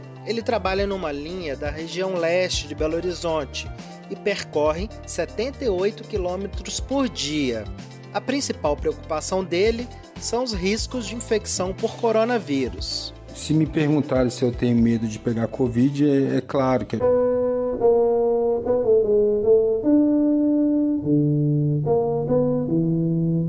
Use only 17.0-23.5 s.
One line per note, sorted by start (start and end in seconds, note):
17.00 17.77 B3
17.80 18.61 A#3
18.65 18.84 B3
18.84 19.03 A3
19.03 19.43 G#3
19.43 19.83 A3
19.83 21.03 D4
21.03 21.84 D3
21.86 22.26 A#3
22.28 22.67 B3
22.67 23.48 E3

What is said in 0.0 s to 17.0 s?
ele trabalha numa linha da região leste de Belo Horizonte e percorre 78 quilômetros por dia. A principal preocupação dele são os riscos de infecção por coronavírus. Se me perguntarem se eu tenho medo de pegar Covid, é, é claro que a